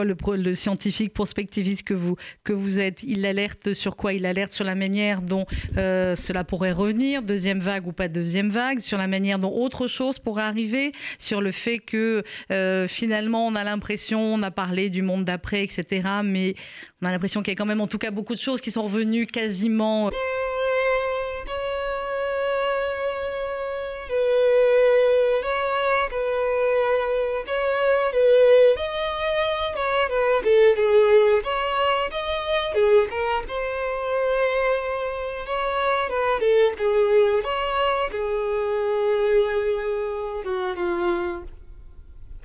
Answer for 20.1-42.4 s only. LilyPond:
\new Staff \with { instrumentName = "violin" } { \time 4/4 \tempo 4 = 90 c''2 cis''2~ | cis''2 b'2 | cis''4 b'2 cis''4 | b'4 dis''4. cis''8 b'8 a'8 |
gis'4 cis''4 dis''4 gis'8 ais'8 | c''2. cis''4 | b'8 a'8 gis'4 cis''4 gis'4~ | gis'2~ gis'8 fis'8 f'4 | }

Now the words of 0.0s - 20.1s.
le, le scientifique prospectiviste que vous, que vous êtes? Il alerte sur quoi? Il alerte sur la manière dont euh, cela pourrait revenir, deuxième vague ou pas deuxième vague, sur la manière dont autre chose pourrait arriver, sur le fait que euh, finalement on a l'impression, on a parlé du monde d'après, etc. Mais on a l'impression qu'il y a quand même en tout cas beaucoup de choses qui sont revenues quasiment